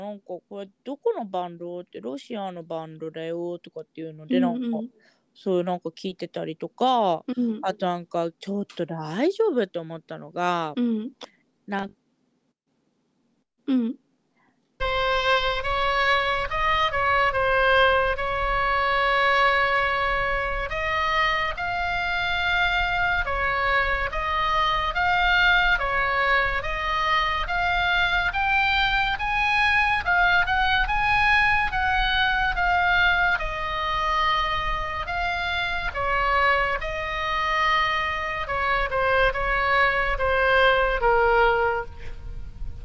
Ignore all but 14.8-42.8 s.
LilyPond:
\new Staff \with { instrumentName = "oboe" } { \time 4/4 \tempo 4 = 71 c''4 cis''4 dis''8 cis''8 c''4 | cis''2. dis''4 | f''2 cis''4 dis''4 | f''4 cis''4 dis''4 f''4 |
g''4 gis''4 f''8 fis''8 gis''4 | fis''4 f''4 dis''2 | f''4 cis''4 dis''2 | cis''8 c''8 cis''4 c''4 ais'4 | }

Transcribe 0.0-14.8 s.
なんかこれどこのバンド？ってロシアのバンドだよとかっていうのでなんか、うん。うんそういうなんか聞いてたりとか。うん。あとなんかちょっと大丈夫って思ったのがうん。なんうん